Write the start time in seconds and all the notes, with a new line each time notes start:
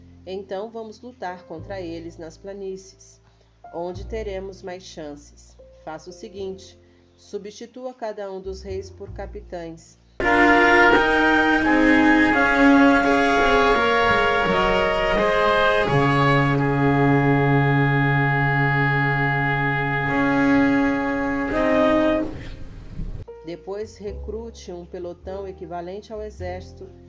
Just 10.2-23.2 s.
10.20 D4 F4 A#4 F5
10.92 D#4 G5
11.63 C4 G#4 G#5
12.31 C#4 F5
13.04 G#4 C#5
13.40 C4
13.72 A#3 A#4
14.09 G#3
14.46 F#3 D#5
15.15 G#3 G#4 C5
15.85 C#3 C#5 F5
16.56 C#4 G#4
20.09 C#4
21.50 C4 D#4 D#5